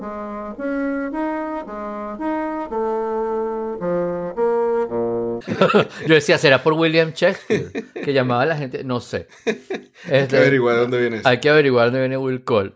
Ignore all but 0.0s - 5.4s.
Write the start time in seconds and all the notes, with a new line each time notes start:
0.00 G#3
0.57 C#4
1.11 D#4
1.66 G#3
2.18 D#4
2.70 A3
3.80 F3
4.35 A#3
4.87 A#2